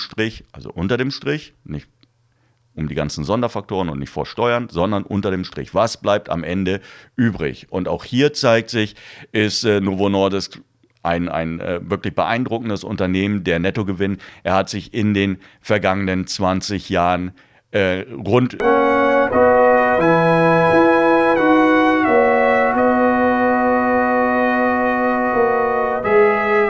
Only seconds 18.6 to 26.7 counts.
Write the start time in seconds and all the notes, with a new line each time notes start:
18.60 A#3 C#4 C#5 F#5
19.29 B3 F#4 B4 D#5
19.97 E3 E4 G#5
20.71 E4
21.36 D#4 F#4 F#5
22.04 A#3 C#5 E5
22.74 B3 B4 D#5
25.33 A#3
26.03 G#3 G#4 E5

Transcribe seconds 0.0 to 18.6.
Strich, also unter dem Strich, nicht um die ganzen Sonderfaktoren und nicht vor Steuern, sondern unter dem Strich. Was bleibt am Ende übrig? Und auch hier zeigt sich, ist äh, Novo Nordisk ein, ein äh, wirklich beeindruckendes Unternehmen. Der Nettogewinn, er hat sich in den vergangenen 20 Jahren äh, rund